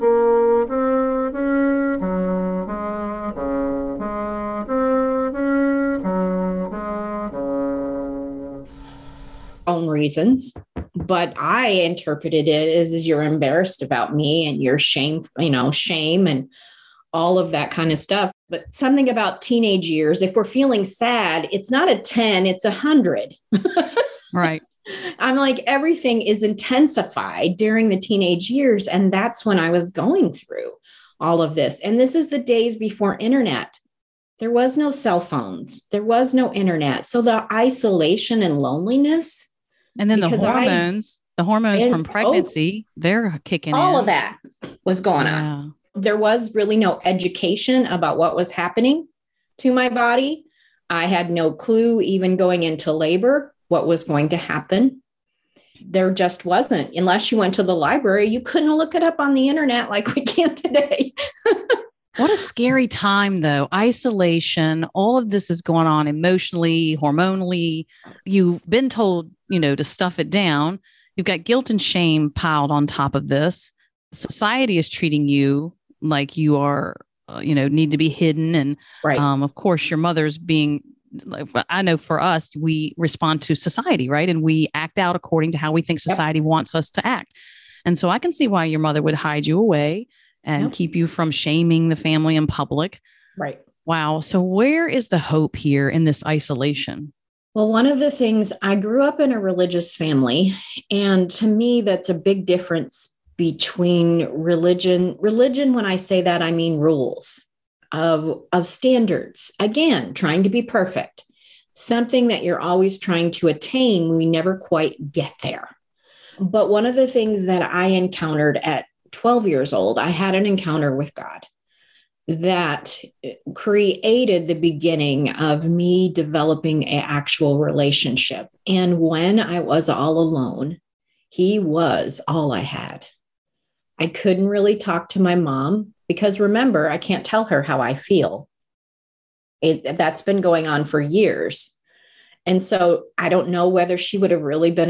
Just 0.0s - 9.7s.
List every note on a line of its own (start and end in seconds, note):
0.00 0.67 A#3
0.68 1.32 C4
1.32 1.98 C#4
2.00 2.66 F#3
2.66 3.32 G#3
3.35 3.98 C#3
3.98 4.65 G#3
4.67 5.32 C4
5.32 5.99 C#4
6.03 6.69 F#3
6.70 7.30 G#3
7.30 8.64 C#3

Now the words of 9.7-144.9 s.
own reasons but i interpreted it as, as you're embarrassed about me and your shame you know shame and all of that kind of stuff. But something about teenage years, if we're feeling sad, it's not a 10, it's a 100. right. I'm like, everything is intensified during the teenage years. And that's when I was going through all of this. And this is the days before internet. There was no cell phones, there was no internet. So the isolation and loneliness. And then the hormones, I, the hormones and, from pregnancy, oh, they're kicking in. all in. of that was going yeah. on there was really no education about what was happening to my body. I had no clue, even going into labor, what was going to happen. There just wasn't. Unless you went to the library, you couldn't look it up on the internet like we can today. What a scary time, though. Isolation, all of this is going on emotionally, hormonally. You've been told, you know, to stuff it down. You've got guilt and shame piled on top of this. Society is treating you like you are, uh, you know, need to be hidden. And Right. um, of course, your mother's being, like, I know for us, we respond to society, right? And we act out according to how we think Yep. society wants us to act. And so I can see why your mother would hide you away and Yep. keep you from shaming the family in public. right. Wow. So, where is the hope here in this isolation? Well, one of the things I grew up in a religious family, and to me, that's a big difference between religion. Religion, when I say that, I mean rules of, of standards. Again, trying to be perfect, something that you're always trying to attain. We never quite get there. But one of the things that I encountered at 12 years old, I had an encounter with God that eh, created the beginning of me developing an actual relationship. And when I was all alone, he was all I had. I couldn't really talk to my mom because remember, I can't tell her how I feel. It, that's been going on for years. And so I don't know whether she would have really been